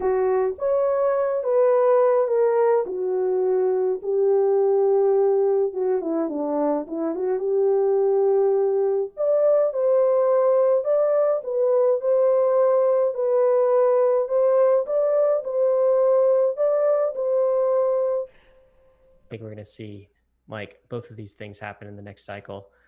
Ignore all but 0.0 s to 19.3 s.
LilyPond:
\new Staff \with { instrumentName = "horn" } { \time 4/4 \tempo 4 = 105 fis'4 cis''4. b'4. | ais'4 fis'2 g'4~ | g'2 fis'8 e'8 d'4 | e'8 fis'8 g'2. |
d''4 c''2 d''4 | b'4 c''2 b'4~ | b'4 c''4 d''4 c''4~ | c''4 d''4 c''2 | }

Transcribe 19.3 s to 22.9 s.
think we're going to see like both of these things happen in the next cycle.